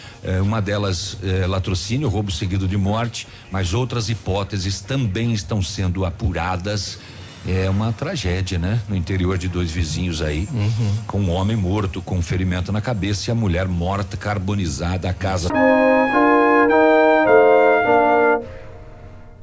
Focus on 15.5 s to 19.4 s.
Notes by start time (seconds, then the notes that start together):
15.50 C4 D#4 C5 G#5
16.12 D4 F4 A#4
16.68 D#4 G5
17.22 A3 C5 F5
17.83 A#3 D4 A#4